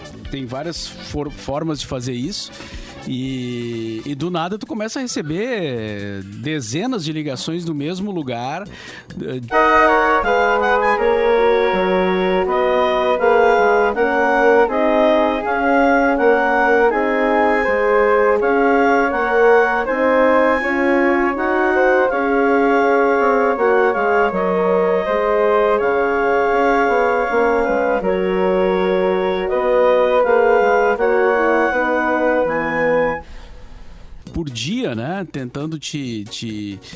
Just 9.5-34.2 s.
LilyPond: <<
  \new Staff \with { instrumentName = "clarinet" } { \time 4/4 \tempo 4 = 81 fis''4 f''8 fis''16 gis''16 cis''2 | dis''4 f''4 fis''4 dis''4 | f''4 fis''4 gis''2 | f''4 fis''4 gis''2 |
fis''4 f''2 fis''8 f''8 | dis''2 f''2~ | f''4 cis''2 dis''4 | f''4 fis''2 gis''4 | }
  \new Staff \with { instrumentName = "flute" } { \time 4/4 dis''8 cis''8 b'4 ais'2 | b'2 ais'4 gis'4~ | gis'4 ais'4 gis'4 c''4 | cis''2 c''4 cis''4~ |
cis''8 c''8 cis''2.~ | cis''4 c''4 cis''2~ | cis''8 b'8 ais'2 b'4~ | b'4 cis''4 b'2 | }
  \new Staff \with { instrumentName = "horn" } { \time 4/4 ais'4 gis'4. fis'4.~ | fis'4 gis'4 cis'4 dis'4 | cis'2 dis'4 gis'4~ | gis'4 ais'4 dis'4 f'4 |
fis'4 gis'2 fis'8 gis'8 | ais'4 gis'2. | cis'4 fis'2. | gis'4 fis'8 e'8 dis'4 b4 | }
  \new Staff \with { instrumentName = "bassoon" } { \time 4/4 dis'4 gis4 ais4 fis4 | b4 ais8 gis8 ais4 c'4 | cis'4 ais4 c'4 gis4 | cis'4 ais4 c'4 cis'4 |
dis'4 cis'4. c'8 ais8 gis8 | fis4 gis4 cis4 cis'8 b8 | ais8 gis8 fis2 b4 | ais8 gis8 ais4 b4 e4 | }
>>